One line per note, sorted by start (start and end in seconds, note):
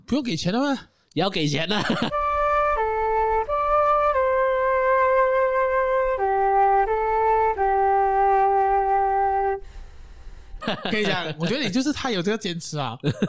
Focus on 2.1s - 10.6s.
2.10 2.76 D5
2.76 3.44 A4
3.47 4.13 D5
4.13 6.18 C5
6.18 6.86 G4
6.86 7.54 A4
7.56 9.60 G4